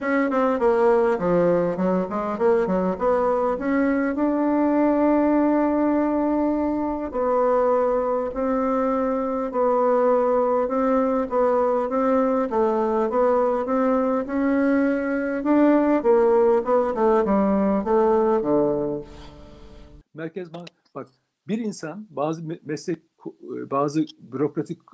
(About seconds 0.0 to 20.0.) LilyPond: \new Staff \with { instrumentName = "bassoon" } { \time 4/4 \tempo 4 = 101 cis'8 c'8 ais4 f4 fis8 gis8 | ais8 fis8 b4 cis'4 d'4~ | d'1 | b2 c'2 |
b2 c'4 b4 | c'4 a4 b4 c'4 | cis'2 d'4 ais4 | b8 a8 g4 a4 d4 | }